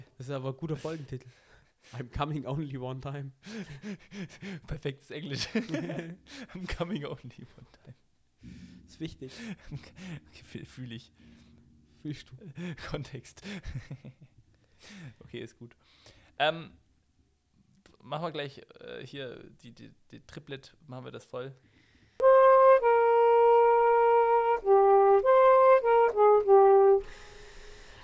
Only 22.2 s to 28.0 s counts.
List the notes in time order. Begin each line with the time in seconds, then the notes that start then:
22.20 C5
22.80 A#4
24.61 G4
25.22 C5
25.81 A#4
26.12 G#4
26.42 G4